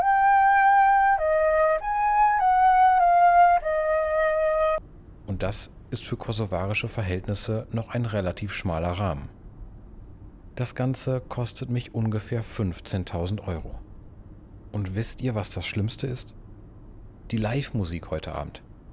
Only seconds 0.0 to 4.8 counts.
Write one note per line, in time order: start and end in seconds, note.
0.00 1.18 G5
1.18 1.78 D#5
1.80 2.39 G#5
2.39 2.99 F#5
2.99 3.59 F5
3.61 4.78 D#5